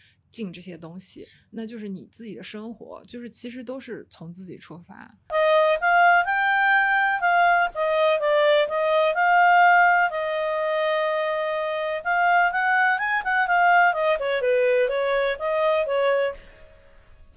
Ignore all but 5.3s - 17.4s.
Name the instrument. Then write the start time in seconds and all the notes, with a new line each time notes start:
clarinet
5.30 D#5
5.80 F5
6.24 G5
7.20 F5
7.74 D#5
8.19 D5
8.68 D#5
9.14 F5
10.10 D#5
12.04 F5
12.51 F#5
12.98 G#5
13.24 F#5
13.47 F5
13.93 D#5
14.19 C#5
14.41 B4
14.89 C#5
15.39 D#5
15.86 C#5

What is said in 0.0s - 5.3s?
进这些东西，那就是你自己的生活，就是其实都是从自己出发。